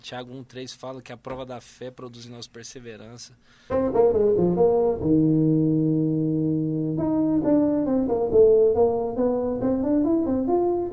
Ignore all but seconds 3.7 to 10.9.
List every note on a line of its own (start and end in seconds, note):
3.70 3.90 C4
3.93 4.12 A#3
4.12 4.34 G#3
4.37 4.56 F3
4.56 5.00 A#3
5.01 6.97 D#3
6.97 7.41 D#4
7.44 7.86 D4
7.86 8.08 C4
8.08 8.30 A#3
8.31 8.75 A3
8.75 9.16 A#3
9.16 9.60 B3
9.61 9.83 C4
9.83 10.04 D4
10.04 10.26 E4
10.26 10.47 C4
10.47 10.91 F4